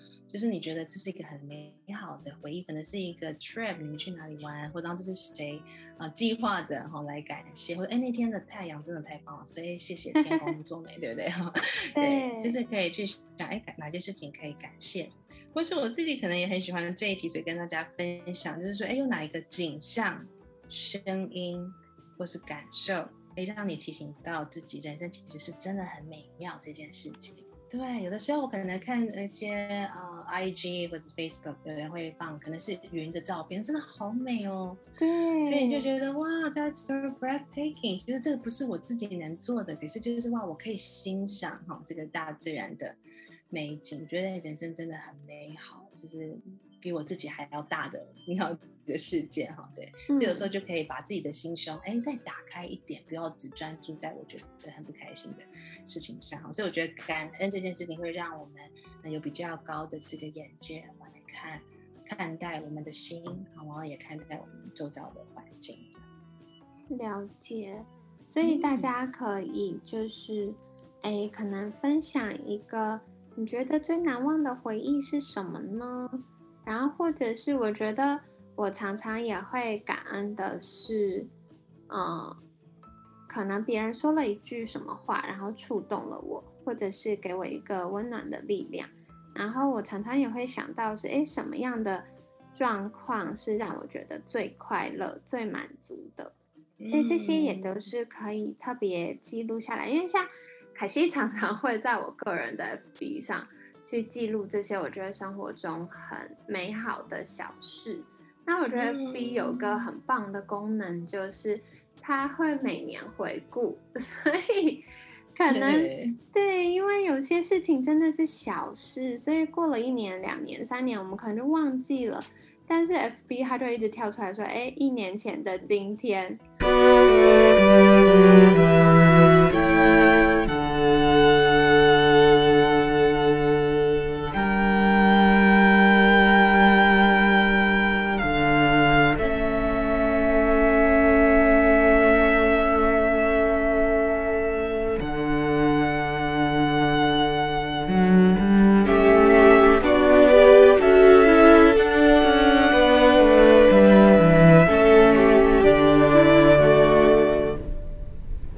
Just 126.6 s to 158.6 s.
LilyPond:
<<
  \new Staff \with { instrumentName = "violin" } { \time 4/4 \tempo 4 = 62 d''2 e''4 g''4 | fis''1 | g''1 | f''4 e''2.~ |
e''2. fis''4~ | fis''2. e''4 | d''4 e''4 fis''2 | e''2 d''2 | }
  \new Staff \with { instrumentName = "violin" } { \time 4/4 b'2. cis''4 | a'1 | ais'1 | a'1~ |
a'1~ | a'2. g'4 | fis'8 b'8 a'2 b'4~ | b'4 a'8 g'4 e'8 fis'4 | }
  \new Staff \with { instrumentName = "viola" } { \time 4/4 fis'4 g'4. fis'8 e'4 | d'1~ | d'1~ | d'4 cis'2.~ |
cis'2. d'4~ | d'2. cis'4 | d'8 g'8 fis'8 e'8 d'2~ | d'4 cis'4 d'4 a4 | }
  \new Staff \with { instrumentName = "cello" } { \time 4/4 b8 a8 g8 fis8 e4 a4 | d1 | g1 | d4 a2.~ |
a2. d4~ | d2 fis8 g8 a4 | b4 cis'4 d'8 cis'8 b8 a8 | g8 e8 a4 d2 | }
>>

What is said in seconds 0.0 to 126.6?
就是你觉得这是一个很美好的回忆，可能是一个 trip，你们去哪里玩，或者这是谁 啊计划的，哈，来感谢，或者哎那天的太阳真的太棒了，所以谢谢天公作美， 对不对？哈，对，就是可以去想，哎，哪些事情可以感谢，或是我自己可能也很喜欢这一题，所以跟大家分享，就是说，哎，有哪一个景象？声音或是感受，可以让你提醒到自己，人生其实是真的很美妙这件事情。对，有的时候我可能看那些 啊，IG 或者 Facebook 有人会放，可能是云的照片，真的好美哦。对，所以你就觉得哇，That's so breathtaking。其实这个不是我自己能做的，可是就是哇，我可以欣赏哈这个大自然的美景，觉得人生真的很美好，就是。比我自己还要大的你好的世界哈，对，所以有时候就可以把自己的心胸哎再打开一点，不要只专注在我觉得很不开心的事情上。所以我觉得感恩这件事情会让我们有比较高的这个眼界来看看待我们的心，然后也看待我们周遭的环境。了解，所以大家可以就是，哎，可能分享一个你觉得最难忘的回忆是什么呢？然后或者是我觉得我常常也会感恩的是，嗯，可能别人说了一句什么话，然后触动了我，或者是给我一个温暖的力量。然后我常常也会想到是，哎，什么样的状况是让我觉得最快乐、最满足的？所以这些也都是可以特别记录下来，因为像 凯西常常会在我个人的 FB 上 去记录这些我觉得生活中很美好的小事。那我觉得 FB 有个很棒的功能，就是 它会每年回顾， 所以可能对，因为有些事情真的是小事，所以过了一年、两年、三年，我们可能就忘记了，但是 FB 它就一直跳出来说：“哎，一年前的今天。”